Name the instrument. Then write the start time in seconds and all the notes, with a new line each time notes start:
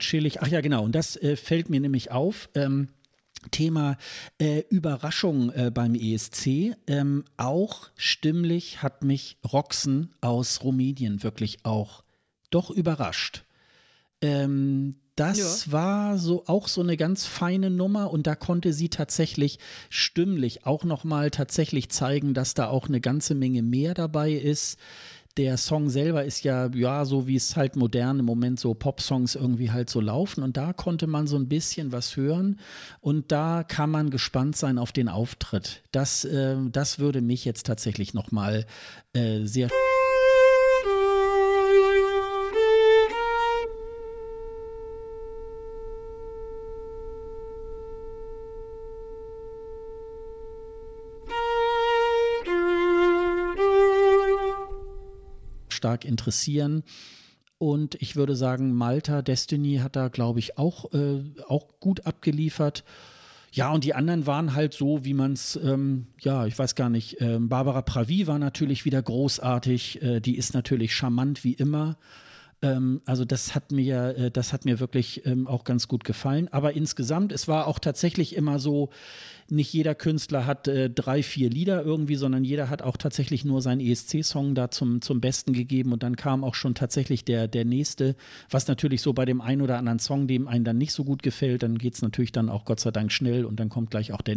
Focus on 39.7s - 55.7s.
violin
39.70 C5
40.83 G4
42.53 A4
43.11 A#4
43.64 A4
51.29 A#4
52.46 F4
53.56 G4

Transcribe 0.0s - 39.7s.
chillig. Ach ja, genau. Und das äh, fällt mir nämlich auf. Ähm, Thema äh, Überraschung äh, beim ESC. Ähm, auch stimmlich hat mich Roxen aus Rumänien wirklich auch doch überrascht. Ähm, das ja. war so auch so eine ganz feine Nummer und da konnte sie tatsächlich stimmlich auch noch mal tatsächlich zeigen, dass da auch eine ganze Menge mehr dabei ist der Song selber ist ja, ja, so wie es halt modern im Moment so Pop-Songs irgendwie halt so laufen. Und da konnte man so ein bisschen was hören. Und da kann man gespannt sein auf den Auftritt. Das, äh, das würde mich jetzt tatsächlich nochmal äh, sehr